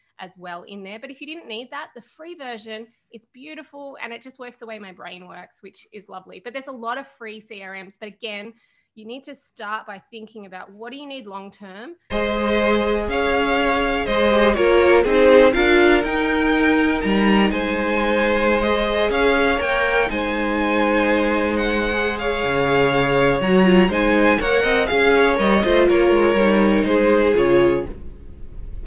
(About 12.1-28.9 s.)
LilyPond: <<
  \new Staff \with { instrumentName = "violin" } { \time 4/4 \tempo 4 = 122 dis''2 f''2 | dis''4 cis''4 c''4 f''4 | g''2 ais''4 gis''4~ | gis''4~ gis''16 dis''4 f''4 g''8.~ |
g''16 gis''2. fis''8.~ | fis''8 f''2~ f''8 ais''4 | gis''4 fis''4 f''4 dis''4 | cis''2 c''4 cis''4 | }
  \new Staff \with { instrumentName = "violin" } { \time 4/4 c''2 cis''2 | c''4 ais'4 gis'4 ais'4~ | ais'2. c''4~ | c''2~ c''16 cis''4.~ cis''16~ |
cis''16 c''2.~ c''8.~ | c''8 cis''2.~ cis''8 | c''4 cis''8 dis''8 f''8 cis''4 c''8 | ais'2 gis'2 | }
  \new Staff \with { instrumentName = "viola" } { \time 4/4 gis'1~ | gis'8 g'8 f'4 dis'4 f'4 | dis'1~ | dis'4~ dis'16 gis'2 ais'8.~ |
ais'16 dis'2.~ dis'8. | gis'2. fis'8 f'8 | dis'4 ais'4 gis'4 ais'8 f'8~ | f'4 dis'2 f'4 | }
  \new Staff \with { instrumentName = "cello" } { \time 4/4 gis2 cis'2 | gis4 ais4 c'4 d'4 | dis'2 g4 gis4~ | gis2~ gis16 cis'4 ais8.~ |
ais16 gis2.~ gis8.~ | gis4 cis2 fis4 | gis4 ais8 c'8 cis'4 g8 a8 | ais8 gis8 g4 gis4 cis4 | }
>>